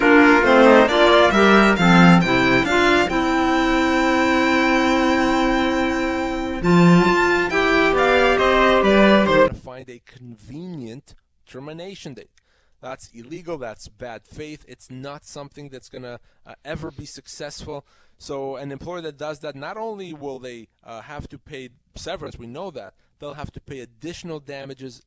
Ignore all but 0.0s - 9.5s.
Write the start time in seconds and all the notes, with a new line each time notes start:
0.00 A#3 D4 F4 A#4
0.42 A3 C4 C5
0.65 D#4
0.85 A#3 D4 F4 D5
1.11 F4
1.30 G3 G4 A#4 E5
1.75 F3 C4 A4 F5
2.20 C3 E4 C5 G5
2.62 D4 F4 F5
3.08 C4 E4 G5
6.61 F3 F4 A5
7.05 F4
7.49 E4 G4 G5
7.92 B3 D5 F5
8.37 C4 C5 D#5
8.82 G3 B4 D5
9.26 D#3 C5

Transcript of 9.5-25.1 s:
to find a convenient termination date. That's illegal. That's bad faith. It's not something that's going to uh, ever be successful. So, an employer that does that, not only will they uh, have to pay severance, we know that, they'll have to pay additional damages